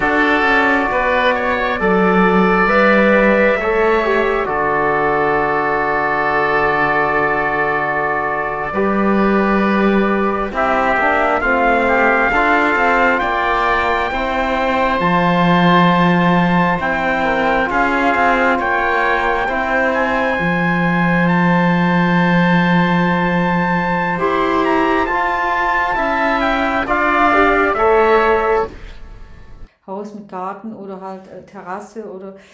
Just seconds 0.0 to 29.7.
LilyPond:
<<
  \new Staff \with { instrumentName = "trumpet" } { \time 4/4 \tempo 4 = 67 d''2. e''4~ | e''4 d''2.~ | d''2.~ d''8. e''16~ | e''8. f''2 g''4~ g''16~ |
g''8. a''2 g''4 f''16~ | f''8. g''4. gis''4. a''16~ | a''2. c'''8 ais''8 | a''4. g''8 f''4 e''4 | }
  \new Staff \with { instrumentName = "oboe" } { \time 4/4 a'4 b'8 cis''8 d''2 | cis''4 a'2.~ | a'4.~ a'16 b'2 g'16~ | g'8. f'8 g'8 a'4 d''4 c''16~ |
c''2.~ c''16 ais'8 gis'16~ | gis'8. cis''4 c''2~ c''16~ | c''1~ | c''4 e''4 d''4 cis''4 | }
  \new Staff \with { instrumentName = "trombone" } { \time 4/4 fis'2 a'4 b'4 | a'8 g'8 fis'2.~ | fis'4.~ fis'16 g'2 e'16~ | e'16 d'8 c'4 f'2 e'16~ |
e'8. f'2 e'4 f'16~ | f'4.~ f'16 e'4 f'4~ f'16~ | f'2. g'4 | f'4 e'4 f'8 g'8 a'4 | }
  \new Staff \with { instrumentName = "cello" } { \time 4/4 d'8 cis'8 b4 fis4 g4 | a4 d2.~ | d4.~ d16 g2 c'16~ | c'16 ais8 a4 d'8 c'8 ais4 c'16~ |
c'8. f2 c'4 cis'16~ | cis'16 c'8 ais4 c'4 f4~ f16~ | f2. e'4 | f'4 cis'4 d'4 a4 | }
>>